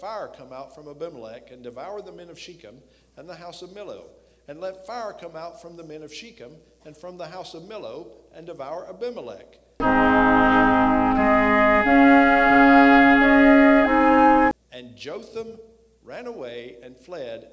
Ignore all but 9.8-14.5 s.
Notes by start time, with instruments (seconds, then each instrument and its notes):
9.80 bassoon G#2, clarinet C4, oboe D#4, flute G#4
11.15 bassoon G#3, oboe G#4, flute D#5
11.84 clarinet C#4, bassoon C#4, flute F5
12.49 bassoon C#3
13.18 bassoon C#4, flute D#5
13.84 bassoon C4, clarinet D#4, flute G#5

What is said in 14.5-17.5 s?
And Jotham ran away and fled,